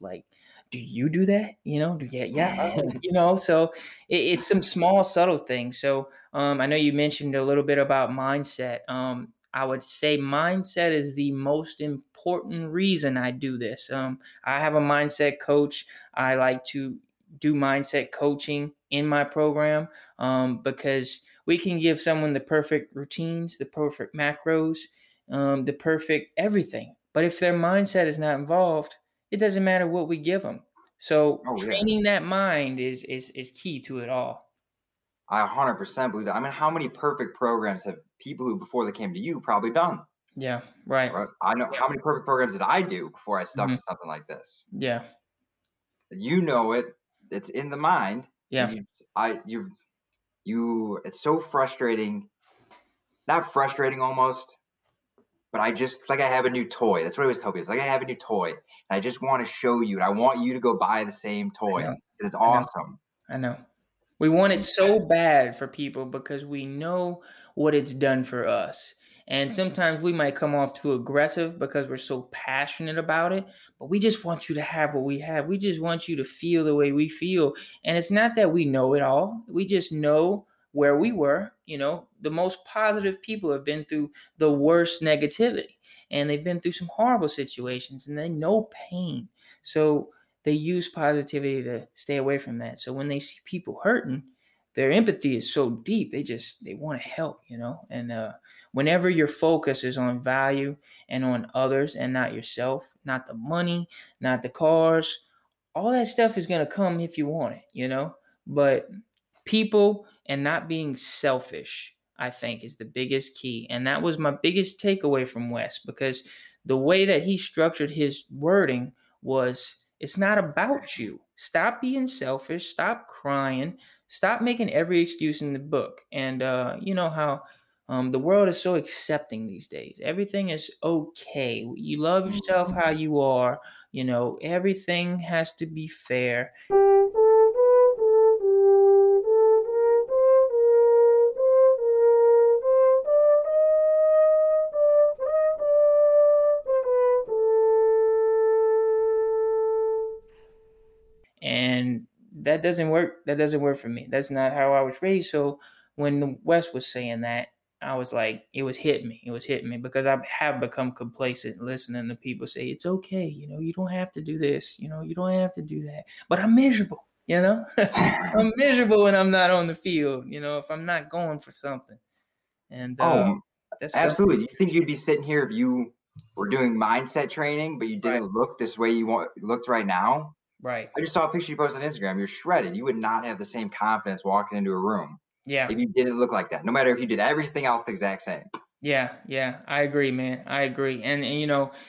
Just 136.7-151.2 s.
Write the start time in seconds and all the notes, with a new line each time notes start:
136.70 G4
137.14 A4
137.54 B4
137.98 A4
138.39 G4
139.23 A4
139.65 A#4
140.08 C5
140.49 A#4
141.36 C5
141.77 A#4
142.61 C5
143.05 D5
143.44 D#5
144.72 D5
145.18 C5
145.26 D#5
145.58 D5
146.66 C5
146.83 B4
147.27 A4